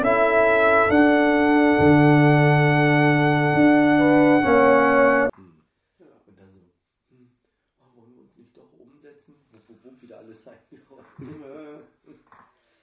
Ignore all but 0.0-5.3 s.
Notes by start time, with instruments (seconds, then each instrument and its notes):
0.00 tuba C#4, trombone E4, horn A4, trumpet E5
0.89 tuba D4, trombone D4, trumpet F#5
1.79 tuba D3
3.54 tuba D4
3.98 horn B4
4.42 tuba A#3, trombone C#4, horn C#5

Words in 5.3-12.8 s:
Hm. ja. Und dann so, hm, oh, wollen wir uns nicht doch umsetzen? Wupp, wupp, wupp, wieder alles eingeräumt.